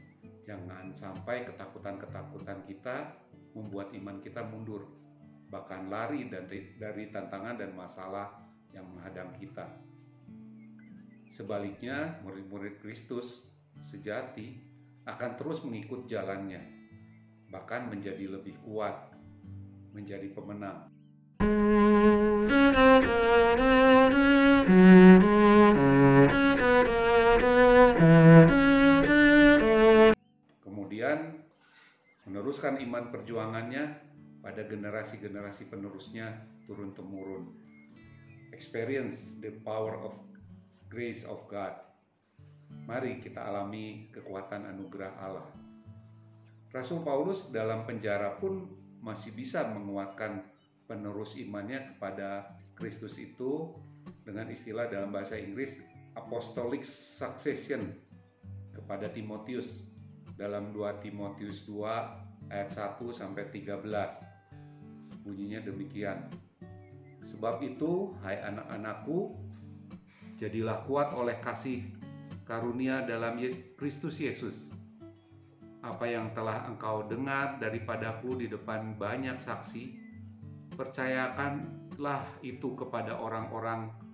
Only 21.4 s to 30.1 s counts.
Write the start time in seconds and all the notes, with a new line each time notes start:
21.40 G#3
22.49 C#4
22.74 C4
23.04 A#3
23.58 C4
24.11 C#4
24.67 F#3
25.21 G#3
25.75 C#3
26.30 C#4
26.59 B3
26.85 A#3
27.40 B3
27.99 E3
28.48 C#4
29.06 D4
29.60 A3